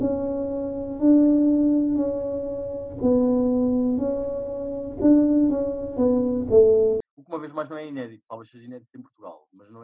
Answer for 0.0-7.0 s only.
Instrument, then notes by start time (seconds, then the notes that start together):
tuba
0.00 C#4
1.00 D4
1.95 C#4
3.01 B3
3.97 C#4
5.01 D4
5.49 C#4
5.96 B3
6.50 A3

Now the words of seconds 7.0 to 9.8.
O que uma vez mais não é inédito, talvez seja inédito em Portugal, mas não